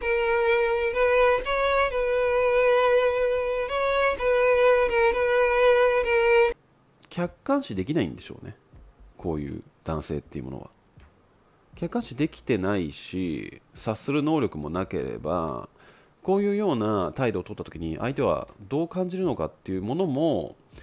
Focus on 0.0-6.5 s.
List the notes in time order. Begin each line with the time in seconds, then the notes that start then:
0.01 A#4
0.93 B4
1.45 C#5
1.90 B4
3.68 C#5
4.19 B4
4.89 A#4
5.12 B4
6.03 A#4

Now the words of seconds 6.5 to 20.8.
客観視できないんでしょうね。こういう男性っていうものは。客観視できてないし察する能力もなければこういうような態度を取った時に相手はどう感じるのかっていうものも